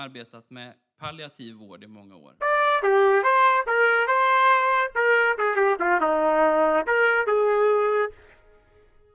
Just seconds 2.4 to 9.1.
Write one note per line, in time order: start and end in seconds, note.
2.40 2.82 D5
2.82 3.23 G4
3.23 3.65 C5
3.66 4.07 A#4
4.07 4.92 C5
4.95 5.37 A#4
5.37 5.55 G#4
5.55 5.77 G4
5.79 6.00 F4
6.00 6.85 D#4
6.86 7.26 A#4
7.26 8.11 G#4